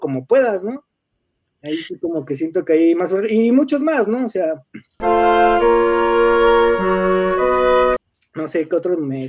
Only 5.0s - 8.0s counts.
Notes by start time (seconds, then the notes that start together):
5.00 A3 F4 C5 F5
5.59 A#3 A#4 C#5
6.77 F#3 F#4
7.36 B3 B4 D#5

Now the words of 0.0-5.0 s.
como puedas, ¿no? Ahí sí como que siento que hay más, y muchos más, ¿no? O sea,